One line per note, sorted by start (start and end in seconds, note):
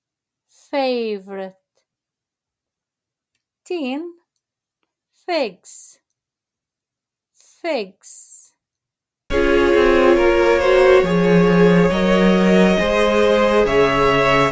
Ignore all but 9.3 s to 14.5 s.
9.30 9.74 C#4
9.30 10.62 F4
9.30 10.16 G#4
9.30 11.90 C#5
9.74 10.16 C4
10.16 11.02 A#3
10.16 10.59 A#4
10.59 11.05 F#4
10.59 11.02 C5
11.02 11.89 F3
11.02 11.92 G#4
11.02 12.79 C#5
11.90 12.77 F#3
11.90 12.77 A#4
11.90 13.64 D#5
12.77 13.65 G#3
12.77 14.51 G#4
12.77 13.66 C5
13.65 14.51 C#3
13.65 14.51 C#5
13.65 14.51 E5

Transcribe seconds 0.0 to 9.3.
favorite tin figs figs